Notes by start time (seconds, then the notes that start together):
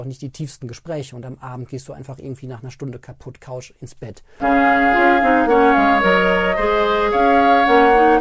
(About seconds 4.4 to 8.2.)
4.40 C#3 C#4 G#4 F5
4.92 C#4 F4
5.21 C4 D#4
5.45 A#3 C#4 C#5 F#5
5.73 G#3 F5
6.00 F#3 A#4 D#5
6.56 G#3 G#4 C5
7.11 C#4 C#5 F5
7.64 A#3 C#4 F#5
7.94 D#4